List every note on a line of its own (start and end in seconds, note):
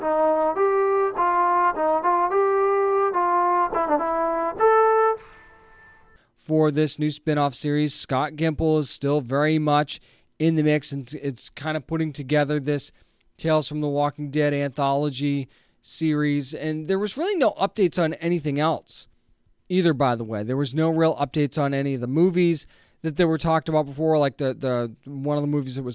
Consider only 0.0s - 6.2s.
0.00 0.55 D#4
0.55 1.12 G4
1.17 1.74 F4
1.75 2.02 D#4
2.02 2.30 F4
2.30 3.13 G4
3.13 3.70 F4
3.74 3.88 E4
3.88 3.98 D4
3.98 4.55 E4
4.59 5.16 A4